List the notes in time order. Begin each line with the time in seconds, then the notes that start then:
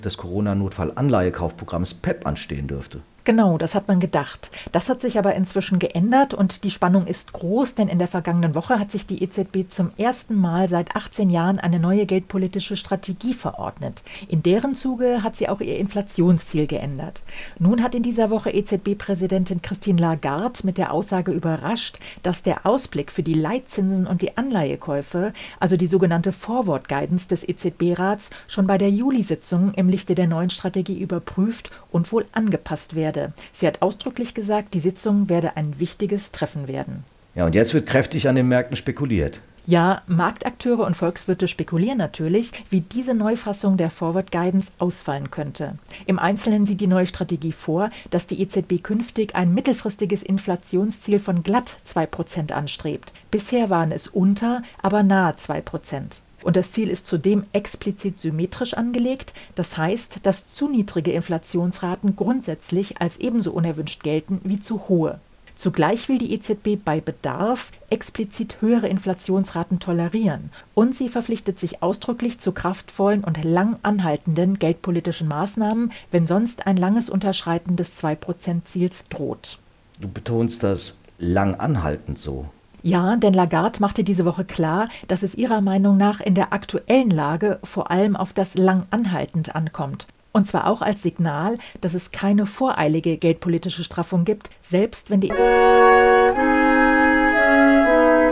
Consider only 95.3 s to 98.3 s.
95.30 A#3 F#4 C#5 F#5
96.31 C4 D#4 G#4 G#5
97.32 C#4 E5
97.83 B3 D#4